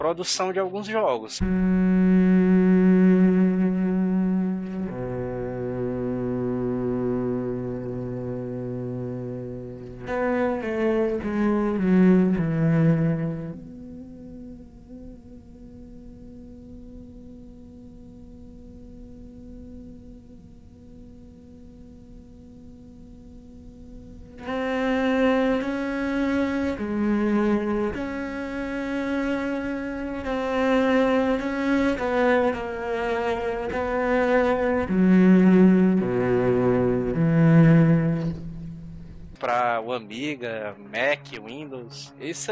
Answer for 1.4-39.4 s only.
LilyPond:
\new Staff \with { instrumentName = "cello" } { \time 4/4 \tempo 4 = 52 fis2. b,4~ | b,2.~ b,8 b8 | a8 gis8 fis8 e4 b4.~ | b1~ |
b1 | c'4 cis'4 gis4 cis'4~ | cis'4 c'4 cis'8 b8 ais4 | b4 fis4 b,4 e4 | }